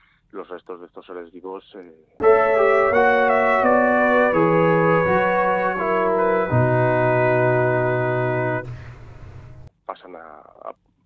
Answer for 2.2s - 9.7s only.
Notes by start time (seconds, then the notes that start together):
2.20 A3 A4 C#5 E5
2.57 G4
2.90 A#3 F#4 F#5
3.29 E5
3.62 B3 D5
3.97 B4
4.32 E3 G#4 C#5
5.05 F#3 F#4
5.77 E4 A#4
6.17 B4
6.49 B2 D#4 F#4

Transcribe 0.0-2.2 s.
los restos de estos seres vivos eh,